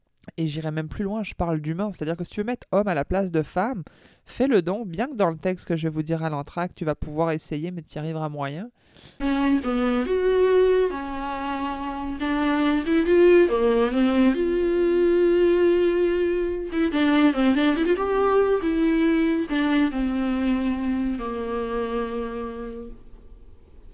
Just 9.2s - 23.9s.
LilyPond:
\new Staff \with { instrumentName = "viola" } { \time 4/4 \tempo 4 = 140 cis'4 b4 fis'2 | cis'2. d'4~ | d'8 e'8 f'4 ais4 c'4 | f'1~ |
f'4. e'8 d'4 c'8 d'8 | e'16 f'16 g'4. e'2 | d'4 c'2. | ais1 | }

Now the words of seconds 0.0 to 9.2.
Et j'irai même plus loin, je parle d'humain. C'est-à-dire que si tu veux mettre homme à la place de femme, fais le don, bien que dans le texte que je vais vous dire à l'entracte, tu vas pouvoir essayer, mais tu y arriveras moyen.